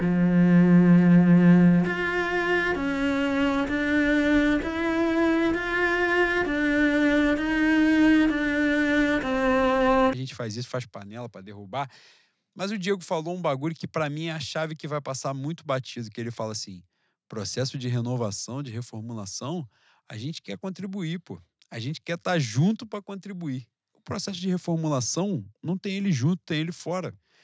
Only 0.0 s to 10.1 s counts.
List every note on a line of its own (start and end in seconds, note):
0.00 1.85 F3
1.85 2.75 F4
2.75 3.67 C#4
3.68 4.60 D4
4.62 5.54 E4
5.54 6.45 F4
6.45 7.37 D4
7.37 8.29 D#4
8.29 9.21 D4
9.21 10.13 C4